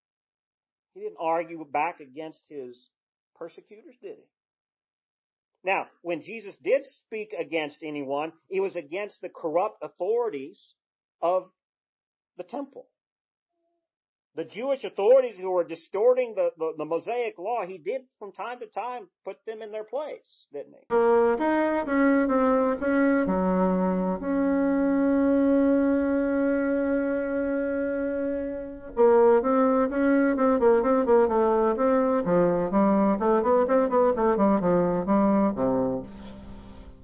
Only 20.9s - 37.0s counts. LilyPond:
\new Staff \with { instrumentName = "bassoon" } { \time 4/4 \tempo 4 = 127 ais4 dis'4 cis'4 c'4 | cis'4 fis2 cis'4~ | cis'1~ | cis'1~ |
cis'4 ais4 c'4 cis'4 | c'8 ais8 c'8 ais8 a4 c'4 | f4 g4 a8 b8 c'8 b8 | a8 g8 f4 g4 c4 | }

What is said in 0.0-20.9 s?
He didn't argue back against his persecutors, did he? Now, when Jesus did speak against anyone, it was against the corrupt authorities of the temple. The Jewish authorities who were distorting the, the, the, Mosaic law, he did from time to time put them in their place, didn't he?